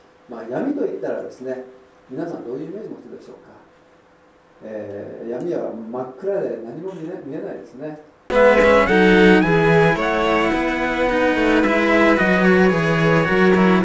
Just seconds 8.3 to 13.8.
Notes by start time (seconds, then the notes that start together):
8.30 G#3 B3 B4 E5
8.63 C#4
8.86 F#3 D#4 A4 F#5
9.41 E3 E4 G#4 G#5
9.95 A3 C#5 F#5
10.52 B3 B4
11.09 D#4
11.35 A3
11.63 G#3 E4 E5
12.16 F#3 F#4 D#5
12.44 C#5
12.70 E3 G#4
13.24 F#3 F#4 A#4
13.56 E4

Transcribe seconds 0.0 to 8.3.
まあ、闇といったらですね皆さんどういうイメージ持つでしょうか、えー、闇は真っ暗で何も見,、ね、見えないですね、